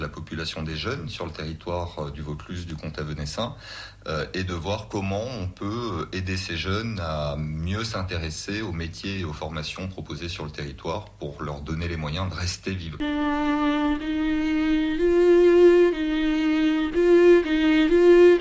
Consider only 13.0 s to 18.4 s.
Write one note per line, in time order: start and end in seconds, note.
13.00 13.98 D4
14.00 14.98 D#4
14.98 15.92 F4
15.92 16.90 D#4
16.94 17.44 F4
17.44 17.89 D#4
17.89 18.38 F4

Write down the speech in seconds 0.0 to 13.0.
la population des jeunes sur le territoire euh, du Vaucluse, du comté Venessin, euh, et de voir comment on peut aider ces jeunes à mieux s'intéresser aux métiers et aux formations proposées sur le territoire pour leur donner les moyens de rester vivre